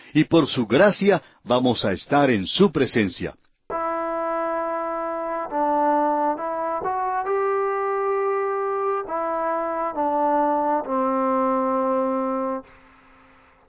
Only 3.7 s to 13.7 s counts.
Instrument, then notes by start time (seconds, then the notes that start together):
trombone
3.70 E4
5.50 D4
6.37 E4
6.83 F#4
7.25 G4
9.07 E4
9.94 D4
10.84 C4